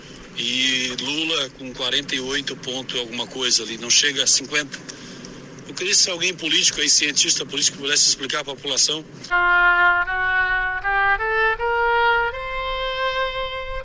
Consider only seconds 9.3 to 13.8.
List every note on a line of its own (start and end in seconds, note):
9.30 10.05 F4
10.05 10.81 F#4
10.82 11.18 G4
11.18 11.56 A4
11.58 12.32 A#4
12.32 13.84 C5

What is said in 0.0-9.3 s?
e Lula com 48 pontos alguma coisa ali, não chega a 50. Eu queria se alguém político aí, cientista político, pudesse explicar à população